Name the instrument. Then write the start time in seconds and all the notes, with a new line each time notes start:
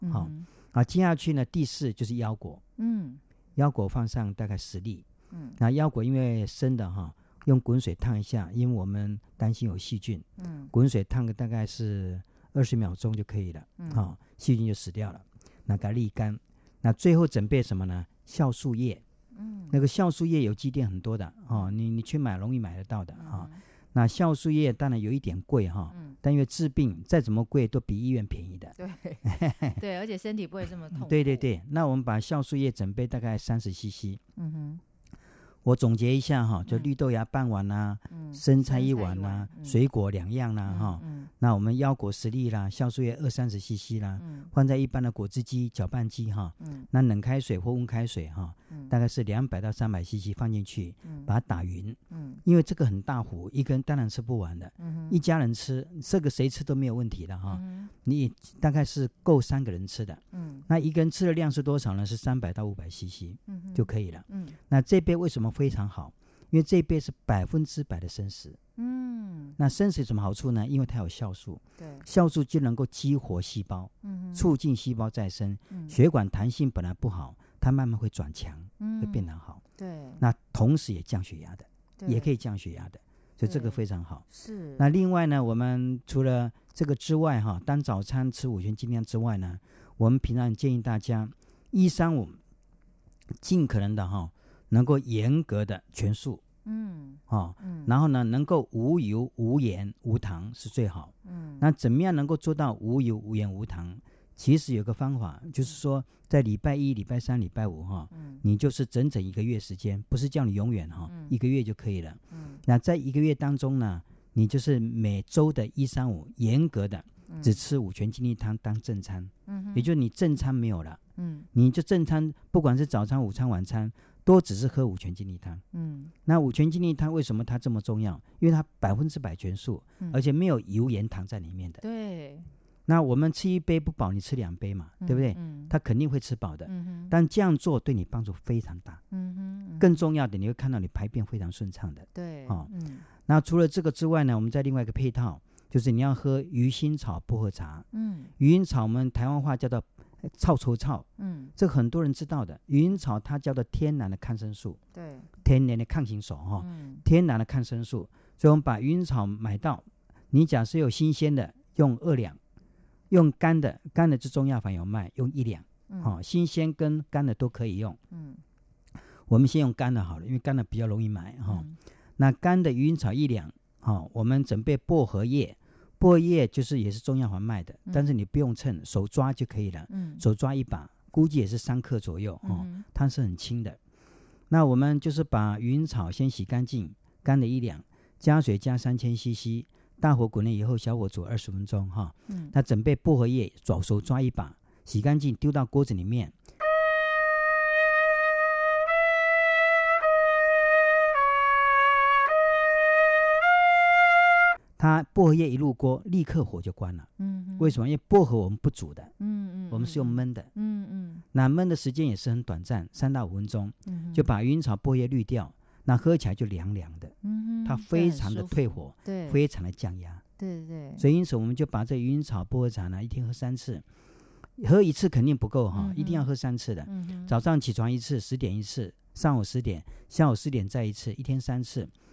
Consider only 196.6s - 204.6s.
trumpet
196.60 D#5
198.86 E5
200.01 D#5
201.14 C#5
202.28 D#5
203.41 F5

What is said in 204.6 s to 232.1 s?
它薄荷叶一入锅，立刻火就关了。嗯，为什么？因为薄荷我们不煮的。嗯嗯，我们是用焖的。嗯嗯，那焖的时间也是很短暂，三到五分钟。嗯，就把云草薄荷叶滤掉，那喝起来就凉凉的。嗯它非常的退火，对，非常的降压。对对。所以因此我们就把这云草薄荷茶呢，一天喝三次，喝一次肯定不够哈，一定要喝三次的。嗯早上起床一次，十点一次，上午十点，下午十点再一次，一天三次。